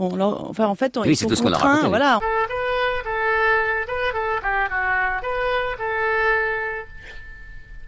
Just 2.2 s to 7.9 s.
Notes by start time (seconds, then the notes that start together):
2.20 A4
2.49 B4
3.04 A4
3.87 B4
4.13 A4
4.42 G4
4.69 F#4
5.22 B4
5.78 A4